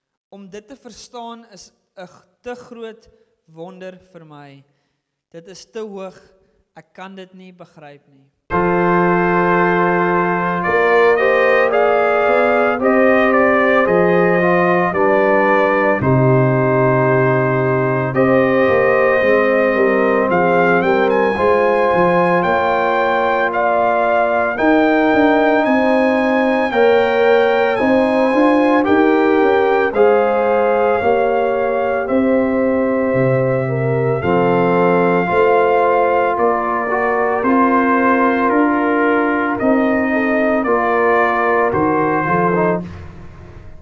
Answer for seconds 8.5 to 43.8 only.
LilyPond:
<<
  \new Staff \with { instrumentName = "trumpet" } { \time 4/4 \tempo 4 = 56 c''2 d''8 dis''8 f''4 | dis''8 d''8 dis''4 d''4 c''4~ | c''4 dis''2 f''8 g''16 gis''16~ | gis''4 g''4 f''4 g''4 |
gis''4 g''4 gis''4 g''4 | f''2 e''2 | f''2 d''4 c''4 | ais'4 dis''4 d''4 c''4 | }
  \new Staff \with { instrumentName = "horn" } { \time 4/4 a'2 ais'8 c''8 d''4 | c''2 b'4 g'4~ | g'4 c''4. ais'8 gis'8 ais'8 | c''4 cis''4 d''4 ais'4 |
c''4 cis''4 c''4 ais'4 | c''4 cis''4 c''4. ais'8 | a'4 c''4 ais'2~ | ais'4. a'8 ais'4. a'8 | }
  \new Staff \with { instrumentName = "trombone" } { \time 4/4 f'2~ f'8 g'8 gis'4 | g'4 gis'8 f'8 d'4 dis'4~ | dis'4 g'4 c'2 | f'2. dis'4~ |
dis'4 ais'4 dis'8 f'8 g'4 | gis'4 g'2. | c'4 f'4. fis'8 f'4~ | f'4 dis'4 f'4 fis'8 f'16 dis'16 | }
  \new Staff \with { instrumentName = "tuba" } { \time 4/4 f2 ais4. b8 | c'4 f4 g4 c4~ | c4 c'8 ais8 gis8 g8 f8 g8 | gis8 f8 ais2 dis'8 d'8 |
c'4 ais4 c'8 d'8 dis'8 cis'8 | gis4 ais4 c'4 c4 | f4 a4 ais4 c'4 | d'4 c'4 ais4 dis8 f8 | }
>>